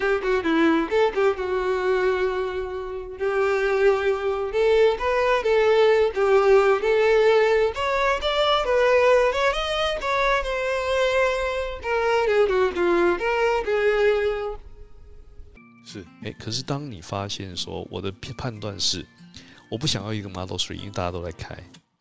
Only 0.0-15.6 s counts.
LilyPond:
\new Staff \with { instrumentName = "violin" } { \time 4/4 \tempo 4 = 132 g'8 fis'8 e'4 a'8 g'8 fis'4~ | fis'2. g'4~ | g'2 a'4 b'4 | a'4. g'4. a'4~ |
a'4 cis''4 d''4 b'4~ | b'8 cis''8 dis''4 cis''4 c''4~ | c''2 ais'4 gis'8 fis'8 | f'4 ais'4 gis'2 | }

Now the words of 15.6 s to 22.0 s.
是，诶，可是当你发现说，我的判断是，我不想要一个 Model Three，因为大家都在开